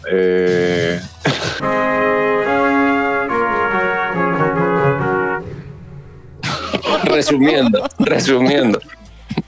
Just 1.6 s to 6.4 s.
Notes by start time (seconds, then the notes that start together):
1.60 G#3 C4 G#4 D#5
2.45 C#4 F5
3.28 A#3 F4 A#4 C#5
3.50 G#3
3.71 F#3 F#4
4.13 F3 C#4 G#4
4.37 D#3 F#4
4.55 F3 G#4 B4
4.80 C#3
4.99 F#3 F#4 A#4